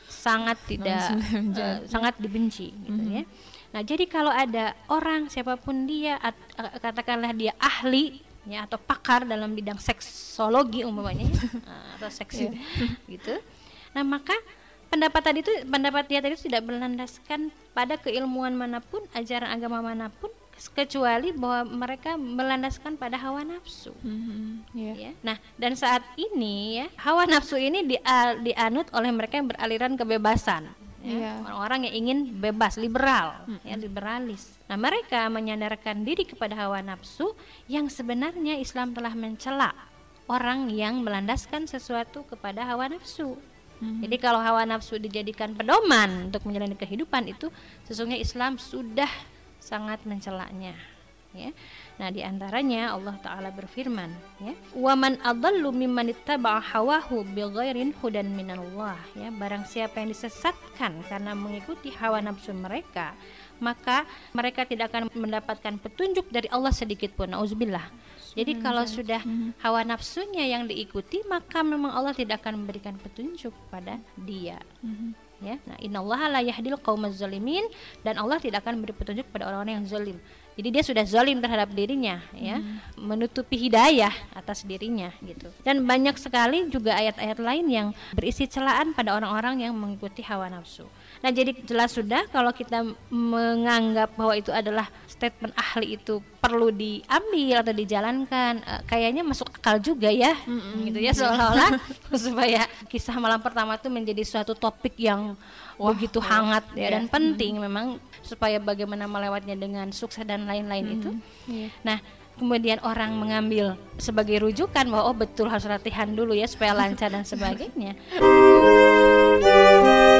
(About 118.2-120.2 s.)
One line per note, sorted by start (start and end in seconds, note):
118.20 118.59 C4
118.20 119.38 D#4
118.20 118.60 G4
118.20 119.41 C5
118.60 119.40 G#3
118.60 119.40 C5
119.40 119.80 G3
119.40 120.20 G4
119.40 119.81 B4
119.40 119.81 D5
119.80 120.20 C4
119.80 120.20 C5
119.80 120.20 D#5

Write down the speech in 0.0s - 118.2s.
sangat tidak menjadi. sangat dibenci gitu ya. Nah, jadi kalau ada orang siapa pun dia at- eh, katakanlah dia ahli ya atau pakar dalam bidang seksologi umpamanya ya, eh, atau seksi gitu. Nah, maka pendapat tadi itu pendapat dia tadi itu tidak berlandaskan pada keilmuan mana pun, ajaran agama mana pun kecuali bahwa mereka melandaskan pada hawa nafsu Mhm, iya. ya. Nah, dan saat ini ya, hawa nafsu ini dia- dianut oleh mereka yang beraliran kebebasan. Ya. Iya. Orang-orang yang ingin bebas, liberal, ya, liberalis. Nah, mereka menyandarkan diri kepada hawa nafsu yang sebenarnya Islam telah mencela orang yang melandaskan sesuatu kepada hawa nafsu. Jadi kalau hawa nafsu dijadikan pedoman untuk menjalani kehidupan itu sesungguhnya Islam sudah sangat mencelaknya ya. Nah, di antaranya Allah taala berfirman ya, "Wa man adallu mimman ittaba'a hawahu bighairin hudan minallah." Ya, barang siapa yang disesatkan karena mengikuti hawa nafsu mereka, maka mereka tidak akan mendapatkan petunjuk dari Allah sedikit pun. Nauzubillah. Jadi kalau sudah hawa nafsunya yang diikuti, maka memang Allah tidak akan memberikan petunjuk pada dia ya nah innallaha la yahdil qaumaz zalimin dan Allah tidak akan memberi petunjuk pada orang-orang yang zalim jadi dia sudah zalim terhadap dirinya ya. Menutupi hidayah atas dirinya gitu. Dan banyak sekali juga ayat-ayat lain yang berisi celaan pada orang-orang yang mengikuti hawa nafsu. Nah jadi jelas sudah kalau kita menganggap bahwa itu adalah statement ahli itu perlu diambil atau dijalankan eh, kayaknya masuk akal juga ya. Gitu ya seolah-olah supaya kisah malam pertama itu menjadi suatu topik yang begitu hangat ya dan penting memang supaya bagaimana melewatnya dengan sukses dan lain-lain itu. Nah kemudian orang mengambil sebagai rujukan bahwa oh betul harus latihan dulu ya supaya lancar dan sebagainya.